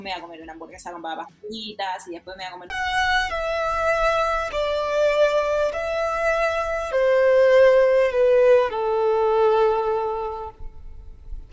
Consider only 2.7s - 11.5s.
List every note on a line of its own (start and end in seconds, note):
2.70 3.30 F#5
3.30 4.50 E5
4.52 5.72 D5
5.73 6.91 E5
6.91 8.11 C5
8.12 8.69 B4
8.69 10.49 A4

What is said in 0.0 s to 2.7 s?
me voy a comer una hamburguesa con papas fritas y después me voy a comer